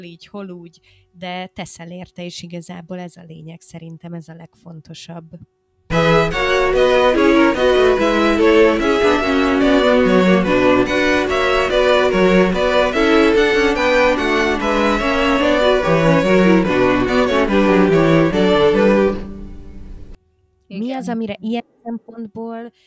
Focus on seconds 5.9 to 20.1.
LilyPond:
<<
  \new Staff \with { instrumentName = "violin" } { \time 4/4 \tempo 4 = 145 e''4 fis''4 dis''4 cis''4 | dis''4 e''4 cis''4 e''4~ | e''4 d''4 cis''4 b'4 | fis''4 e''4 d''4 cis''4 |
d''4 e''4 fis''4 g''4 | fis''4 e''2 d''4 | cis''2 b'4 d''8 cis''8 | b'4 cis''4 d''4 b'4 | }
  \new Staff \with { instrumentName = "violin" } { \time 4/4 b'4 cis''4 b'4 gis'8 ais'8 | b'2 a'4 gis'4 | fis'1 | b'4 cis''4 b'4 ais'4 |
b'4 a'2 b'4 | fis'4 b'4 cis''4. b'8~ | b'4 ais'4 fis'2 | g'2 a'4. g'8 | }
  \new Staff \with { instrumentName = "viola" } { \time 4/4 gis'4 fis'2 e'4 | fis'4 e'2~ e'8 d'8 | cis'4. b4 ais8 d'4 | fis'1~ |
fis'4 e'4 d'2~ | d'2 cis'4 d'8 fis'8 | g'8 cis'8 fis'8 e'8 d'4 b8 cis'8 | d'4 e'4 d'2 | }
  \new Staff \with { instrumentName = "cello" } { \time 4/4 e4 ais4 b4 cis'4 | b8 a8 gis4 a4 cis'8 b8 | ais4 b4 fis4 b,4 | d'4 ais4 b4 fis4 |
b4 cis'4 d'8 cis'8 b4 | a4 gis4 ais4 b4 | e4 fis4 b,4 b8 a8 | g8 fis8 e4 fis8 d8 g4 | }
>>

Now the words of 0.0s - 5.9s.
így, hol úgy, de teszel érte, és igazából ez a lényeg, szerintem ez a legfontosabb.